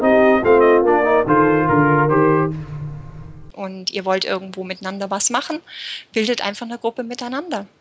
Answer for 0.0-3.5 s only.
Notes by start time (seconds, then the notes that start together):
0.00 C4 D#4 G4 D#5
0.40 A3 C4 F4 F5
0.60 D#5
0.82 A#3 D4 D5
1.04 D#4 A#4
1.26 D#3 F4 A4 C5
1.66 D3 A#4
2.07 D#3 G4 C5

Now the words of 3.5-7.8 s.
und ihr wollt irgendwo miteinander was machen, bildet einfach eine Gruppe miteinander.